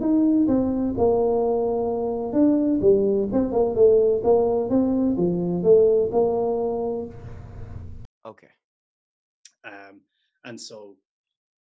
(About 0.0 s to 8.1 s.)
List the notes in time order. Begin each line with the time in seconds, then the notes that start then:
0.00 D#4
0.47 C4
0.97 A#3
2.32 D4
2.81 G3
3.32 C4
3.52 A#3
3.75 A3
4.23 A#3
4.69 C4
5.17 F3
5.63 A3
6.12 A#3